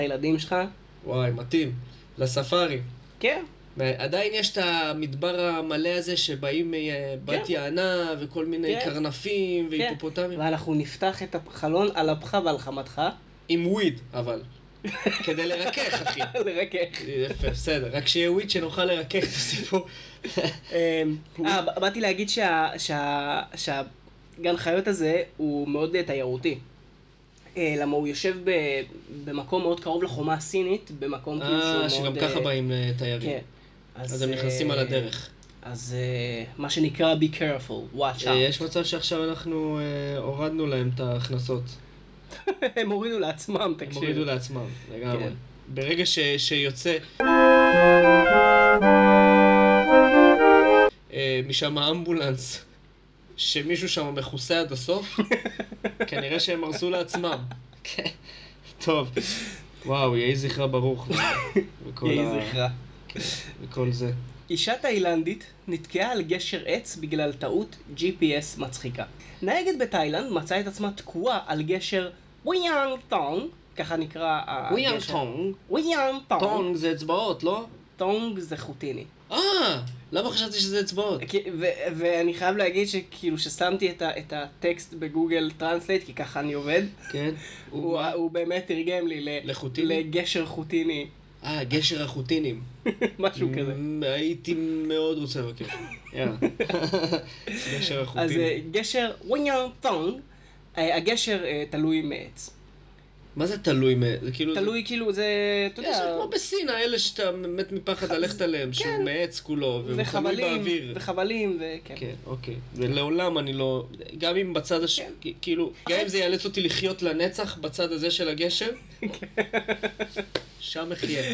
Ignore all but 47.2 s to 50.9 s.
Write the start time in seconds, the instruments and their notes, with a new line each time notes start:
47.20 bassoon C4, saxophone E4, clarinet C5, trumpet G#5
47.72 bassoon F3, saxophone F4
48.00 saxophone E4, trumpet G5
48.25 bassoon G#3, saxophone G#4, trumpet F5
48.79 bassoon G3, saxophone D4, clarinet B4, trumpet G5
49.83 bassoon C4, saxophone D#4, clarinet C5
50.11 bassoon D4, saxophone F4
50.36 bassoon D#4, saxophone G4, clarinet A#4
50.62 saxophone G#4, clarinet C5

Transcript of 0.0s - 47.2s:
הילדים שלך. וואי, מתאים. לספארי. כן. עדיין יש את המדבר המלא הזה שבאים מבת יענה וכל מיני כן. קרנפים כן. והיפופוטמים. ואנחנו נפתח את החלון על אפך ועל חמתך. עם וויד, אבל. כדי לרכך, אחי. לרכך. יפה, בסדר. רק שיהיה וויד שנוכל לרכך את הסיפור. אמ, אה, באתי להגיד שה- שה- שהגן חיות הזה הוא מאוד אה, תיירותי. אה, למה הוא יושב במקום מאוד קרוב לחומה הסינית, במקום כאילו שהוא מאוד... אה, שגם אה, ככה באים אה, תיירים. כן. אז הם נכנסים אה, על הדרך. אז אה, מה שנקרא be careful, watch אה, out. יש מצב שעכשיו אנחנו אה, הורדנו להם את ההכנסות. הם הורידו לעצמם, הם תקשיב. הורידו לעצמם, לגמרי. כן. ברגע ש- שיוצא